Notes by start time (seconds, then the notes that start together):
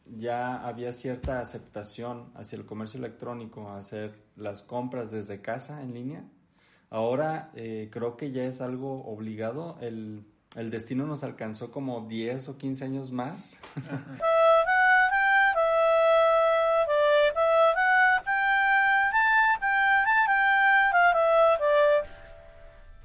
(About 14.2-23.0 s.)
14.20 E5
14.65 F#5
15.10 G5
15.54 E5
16.86 D5
17.34 E5
17.74 F#5
18.25 G5
19.12 A5
19.61 G5
20.05 A5
20.26 G5
20.92 F5
21.13 E5
21.58 D5